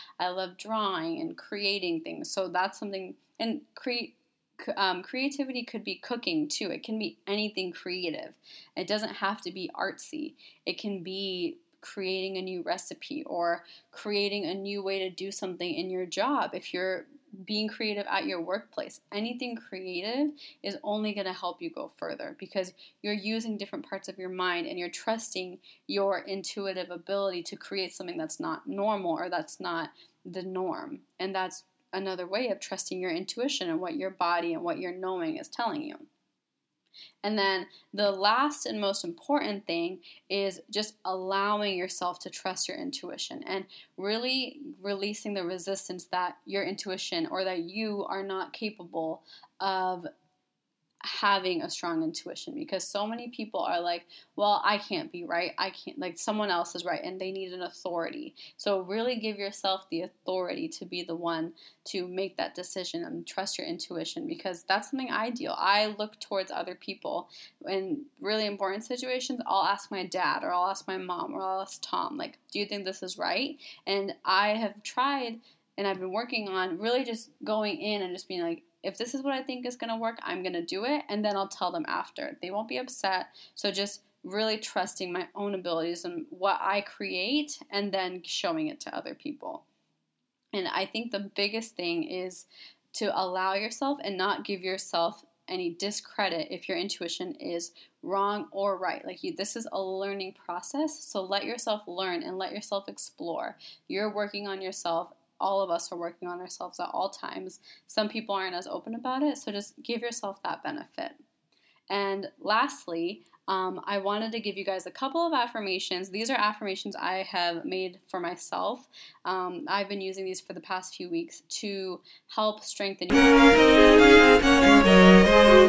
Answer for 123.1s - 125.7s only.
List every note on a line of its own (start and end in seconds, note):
123.10 123.55 A#3
123.10 123.52 C#4
123.10 123.76 A#4
123.10 123.34 F#5
123.37 123.56 F5
123.52 123.99 C4
123.52 124.38 D#4
123.52 123.98 D#5
123.76 124.40 G#4
123.98 124.19 C#4
123.98 124.41 F5
124.19 124.40 C4
124.40 124.62 A#3
124.40 124.83 C#4
124.40 125.24 C#5
124.40 124.61 F#5
124.61 124.84 G#3
124.61 124.82 F5
124.84 125.25 F#3
124.84 125.27 A#4
124.84 125.69 D#5
125.24 125.68 G#3
125.24 125.67 C5
125.31 125.47 G#4
125.47 125.68 F#4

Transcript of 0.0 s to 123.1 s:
I love drawing and creating things. So that's something, and create. Um, creativity could be cooking too. It can be anything creative. It doesn't have to be artsy. It can be creating a new recipe or creating a new way to do something in your job. If you're being creative at your workplace, anything creative is only going to help you go further because you're using different parts of your mind and you're trusting your intuitive ability to create something that's not normal or that's not the norm. And that's another way of trusting your intuition and what your body and what your knowing is telling you. And then the last and most important thing is just allowing yourself to trust your intuition and really releasing the resistance that your intuition or that you are not capable of having a strong intuition because so many people are like, well, I can't be right. I can't, like, someone else is right and they need an authority. So, really give yourself the authority to be the one to make that decision and trust your intuition because that's something I do. I look towards other people in really important situations. I'll ask my dad or I'll ask my mom or I'll ask Tom, like, do you think this is right? And I have tried and I've been working on really just going in and just being like, if this is what I think is going to work, I'm going to do it, and then I'll tell them after. They won't be upset. So just really trusting my own abilities and what I create, and then showing it to other people. And I think the biggest thing is to allow yourself and not give yourself any discredit if your intuition is wrong or right. Like you, this is a learning process, so let yourself learn and let yourself explore. You're working on yourself all of us are working on ourselves at all times. Some people aren't as open about it, so just give yourself that benefit. And lastly, um, I wanted to give you guys a couple of affirmations. These are affirmations I have made for myself. Um, I've been using these for the past few weeks to help strengthen